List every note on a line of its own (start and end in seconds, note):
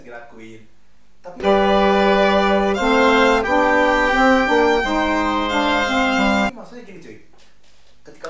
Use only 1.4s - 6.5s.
1.40 2.79 G3
1.40 2.76 G4
1.40 2.76 B4
1.40 2.74 D5
2.74 3.44 A3
2.74 3.45 C4
2.74 3.41 C5
2.74 3.42 F5
3.41 4.12 B3
3.41 4.11 D4
3.41 4.78 G4
3.41 5.49 G5
4.11 4.45 C4
4.11 4.48 C4
4.45 4.82 A#3
4.45 4.79 D4
4.83 6.16 G#3
4.83 5.49 D#4
4.83 6.49 C5
5.49 5.83 D4
5.49 6.49 F5
5.84 6.49 C4
6.16 6.49 G3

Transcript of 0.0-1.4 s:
dilakuin. Tapi